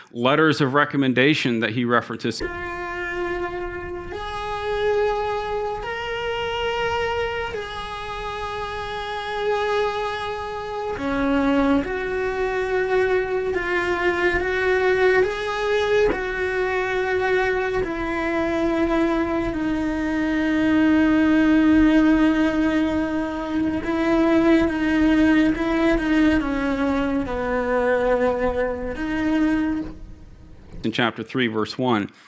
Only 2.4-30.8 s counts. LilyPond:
\new Staff \with { instrumentName = "cello" } { \time 4/4 \tempo 4 = 70 f'2 gis'2 | ais'2 gis'2~ | gis'2 cis'4 fis'4~ | fis'4 f'4 fis'4 gis'4 |
fis'2 e'2 | dis'1~ | dis'4 e'4 dis'4 e'8 dis'8 | cis'4 b2 dis'4 | }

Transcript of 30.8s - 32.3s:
in chapter 3, verse 1,